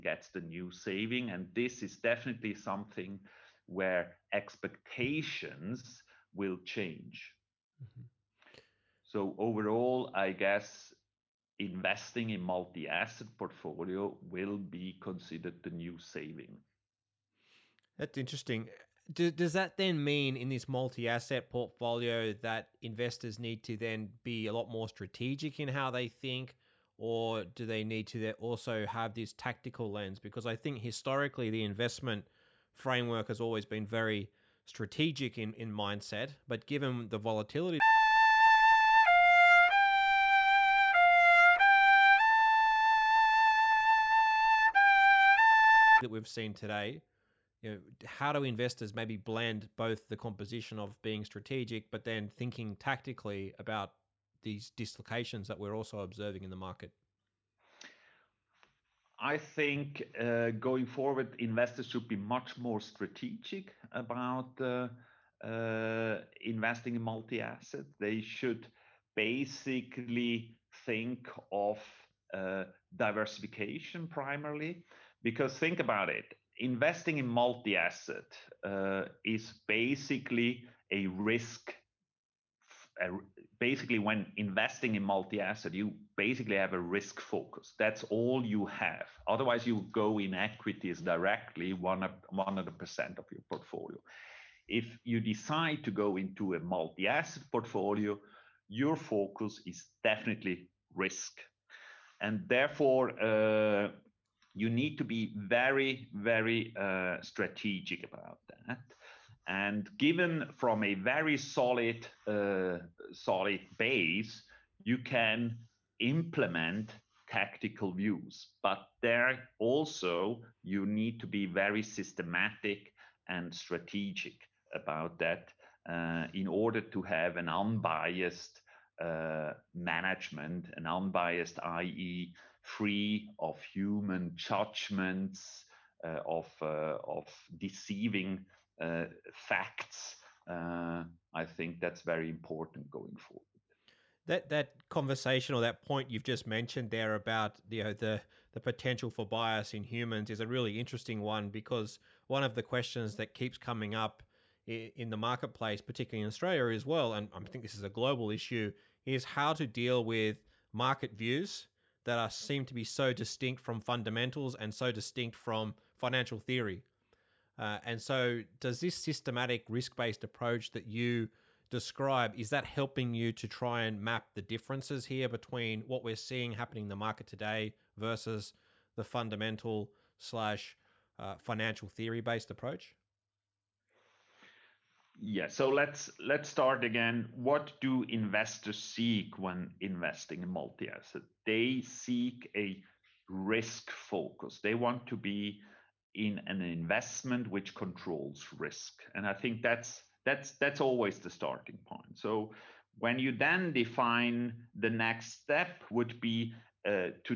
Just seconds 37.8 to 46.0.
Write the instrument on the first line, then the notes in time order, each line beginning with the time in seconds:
trumpet
37.80 A5
39.06 F5
39.70 G5
40.93 F5
41.59 G5
42.18 A5
44.74 G5
45.37 A5